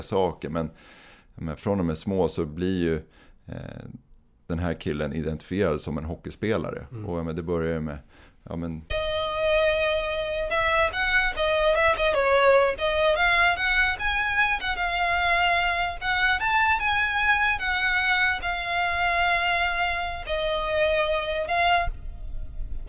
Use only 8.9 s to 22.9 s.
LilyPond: \new Staff \with { instrumentName = "violin" } { \time 4/4 \tempo 4 = 148 dis''1 | e''4 fis''4 dis''4 e''8 dis''8 | cis''4. dis''4 f''4 fis''8~ | fis''8 gis''4. fis''8 f''4.~ |
f''4. fis''4 a''4 gis''8~ | gis''4. fis''2 f''8~ | f''1 | dis''2. f''4 | }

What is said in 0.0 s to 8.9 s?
saker, men, men från de är små så blir ju eh, den här killen identifierad som en hockeyspelare. Och ja, men det börjar ju med Ja men